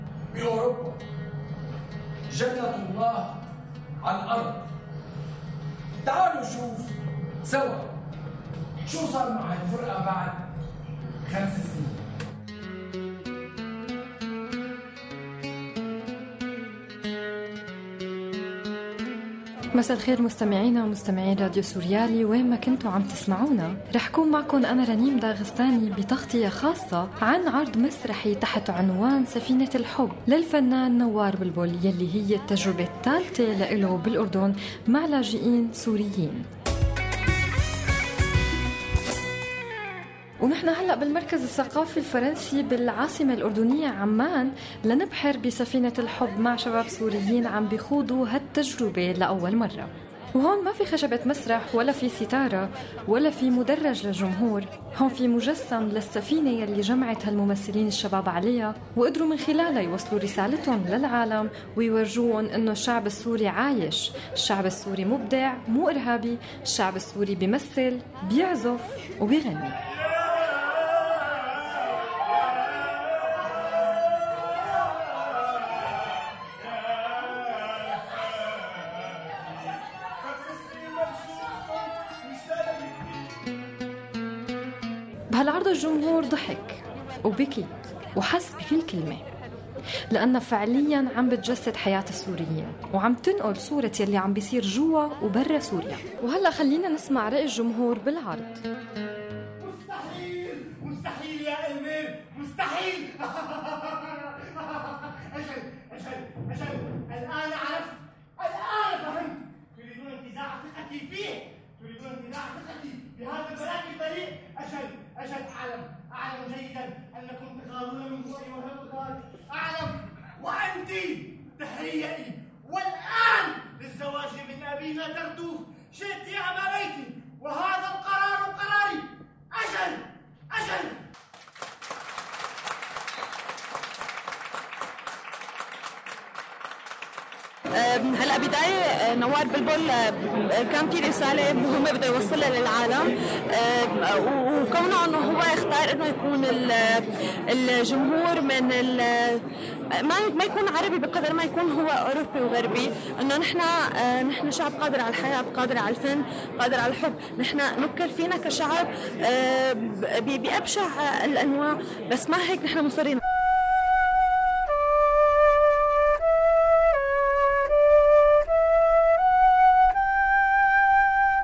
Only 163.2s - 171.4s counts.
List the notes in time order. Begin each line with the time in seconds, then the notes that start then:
163.20 F#5
164.67 D5
166.19 E5
166.92 C#5
167.68 D5
168.46 E5
169.17 F#5
169.93 G5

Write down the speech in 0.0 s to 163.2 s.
بأوروبا. جنة الله على الأرض. تعالوا نشوف سوا شو صار مع الفرقة بعد. خمس سنين مساء الخير مستمعينا ومستمعين راديو سوريالي وين ما كنتوا عم تسمعونا. رح كون معكم أنا رنيم داغستاني بتغطية خاصة عن عرض مسرحي تحت عنوان سفينة الحب للفنان نوار بلبل يلي هي التجربة الثالثة لإله بالأردن مع لاجئين سوريين. ونحن هلأ بالمركز الثقافي الفرنسي بالعاصمة الأردنية عمان لنبحر بسفينة الحب مع شباب سوريين عم بيخوضوا هالتجربة لأول مرة. وهون ما في خشبة مسرح ولا في ستارة ولا في مدرج للجمهور هون في مجسم للسفينة يلي جمعت هالممثلين الشباب عليها وقدروا من خلالها يوصلوا رسالتهم للعالم ويورجوهم إنه الشعب السوري عايش. الشعب السوري مبدع مو إرهابي الشعب السوري بيمثل بيعزف وبيغني. الجمهور ضحك وبكي وحس بكل كلمة لأنها فعليا عم بتجسد حياة السوريين وعم تنقل صورة يلي عم بيصير جوا وبرا سوريا. وهلأ خلينا نسمع رأي الجمهور بالعرض. مستحيل! مستحيل يا أمير مستحيل! أجل أجل أجل. الآن عرفت الآن فهمت. تريدون انتزاع ثقتي فيه؟ تريدون انتزاع ثقتي بهذا البلاك البريء أجل أجل أعلم أعلم جيدا أنكم تغارون من روحي وهبطات أعلم وأنت تهيئي والآن للزواج من أبينا دردوف شئت أم أبيت وهذا القرار قراري. أجل هلا بداية نوار بلبل كان في رسالة مهمة بده يوصلها للعالم. وكونه إنه هو اختار إنه يكون الجمهور من ما ما يكون عربي بقدر ما يكون هو أوروبي وغربي. إنه نحن نحن شعب قادر على الحياة قادر على الفن قادر على الحب. نحن نكل فينا كشعب بأبشع الأنواع. بس ما هيك نحن مصرين